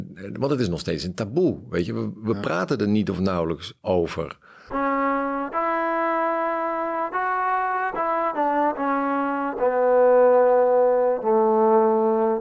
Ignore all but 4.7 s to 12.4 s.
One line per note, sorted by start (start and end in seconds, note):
4.71 5.52 C#4
5.52 7.12 E4
7.12 7.93 F#4
7.95 8.34 E4
8.34 8.75 D4
8.75 9.56 C#4
9.59 11.21 B3
11.21 12.41 A3